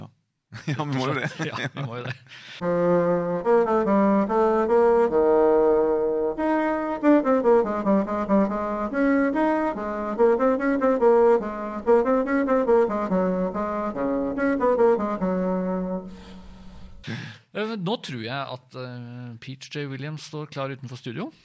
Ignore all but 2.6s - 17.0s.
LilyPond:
\new Staff \with { instrumentName = "bassoon" } { \time 4/4 \tempo 4 = 143 f2 ais8 a8 g4 | a4 ais4 dis2~ | dis4 dis'4. d'8 c'8 ais8 | gis8 g8 gis8 g8 gis4 cis'4 |
dis'4 gis4 ais8 c'8 cis'8 c'8 | ais4 gis4 ais8 c'8 cis'8 c'8 | ais8 gis8 fis4 gis4 cis4 | cis'8 b8 ais8 gis8 fis2 | }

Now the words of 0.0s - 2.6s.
ja. Vi må jo det. ja, vi må jo det.